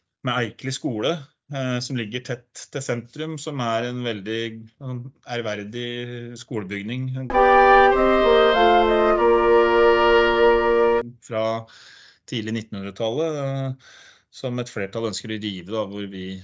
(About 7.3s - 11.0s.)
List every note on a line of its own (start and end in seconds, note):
7.30 7.92 B3
7.30 8.54 G4
7.30 7.90 D5
7.30 7.95 G5
7.90 8.23 C4
7.90 9.14 C5
7.90 8.53 D#5
8.23 8.54 A#3
8.53 9.15 A3
8.53 11.02 F4
8.53 8.84 F5
8.87 9.16 D#5
9.16 11.02 A#3
9.16 11.02 A#4
9.16 11.02 D5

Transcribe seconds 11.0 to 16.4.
fra tidlig 1900-tallet. Som et flertall ønsker å rive, da, hvor vi